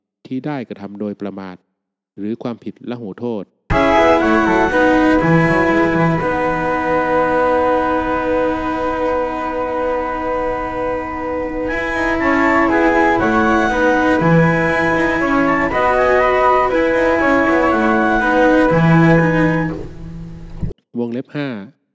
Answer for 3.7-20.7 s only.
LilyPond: <<
  \new Staff \with { instrumentName = "clarinet" } { \time 4/4 \tempo 4 = 120 e''4 fis''2 gis''4~ | gis''4 fis''2.~ | fis''1~ | fis''1 |
gis''4 a''4 gis''4 fis''4~ | fis''4 gis''2~ gis''8 a''8 | b''8 gis''8 b''4 gis''2 | fis''2 gis''2 | }
  \new Staff \with { instrumentName = "flute" } { \time 4/4 gis'4 cis''8 a'8 b'2~ | b'1~ | b'1~ | b'1~ |
b'4 cis''4 gis'4 cis''4 | b'2. cis''4 | dis''2 b'4 cis''4~ | cis''4 b'2. | }
  \new Staff \with { instrumentName = "cello" } { \time 4/4 e'2 dis'4 e'4~ | e'4 dis'2.~ | dis'1~ | dis'1 |
e'1 | dis'4 e'2. | fis'2 e'2~ | e'4 dis'4 e'4 dis'4 | }
  \new Staff \with { instrumentName = "double bass" } { \time 4/4 cis'8 b8 a8 fis8 b4 e8 fis8 | gis8 e8 b2.~ | b1~ | b1 |
e'8 dis'8 cis'4 b4 a4 | b4 e4 e'8 dis'8 cis'4 | b2 e'8 dis'8 cis'8 b8 | a4 b4 e2 | }
>>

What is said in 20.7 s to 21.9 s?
วงเล็บห้า